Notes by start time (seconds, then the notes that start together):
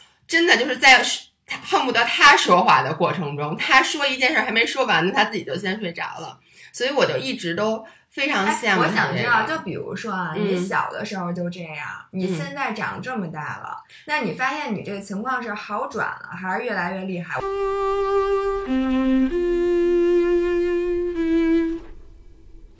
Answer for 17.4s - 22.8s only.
17.40 G4
18.66 C4
19.30 F4
21.15 E4